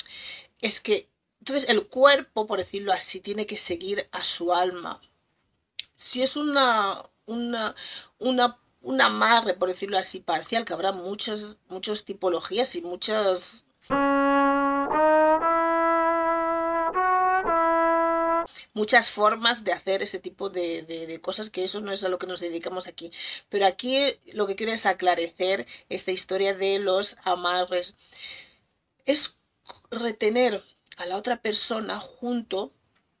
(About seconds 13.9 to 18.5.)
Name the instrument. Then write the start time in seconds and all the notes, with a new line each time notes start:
trombone
13.90 C#4
14.92 D#4
15.40 E4
16.94 F#4
17.46 E4